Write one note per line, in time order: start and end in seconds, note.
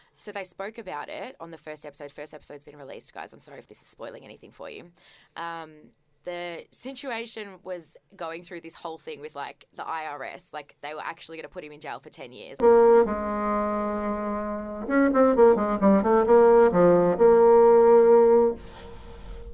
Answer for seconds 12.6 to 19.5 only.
12.60 13.04 A#3
13.04 14.86 G#3
14.87 15.10 C#4
15.13 15.36 C4
15.36 15.55 A#3
15.55 15.78 G#3
15.80 16.02 G3
16.02 16.25 A3
16.26 16.71 A#3
16.71 17.17 F3
17.17 18.54 A#3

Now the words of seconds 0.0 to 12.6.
so they spoke about it on the first episode. First episode's been released, guys. I'm sorry if this is spoiling anything for you. Um, the situation was going through this whole thing with like the IRS, like they were actually going to put him in jail for 10 years.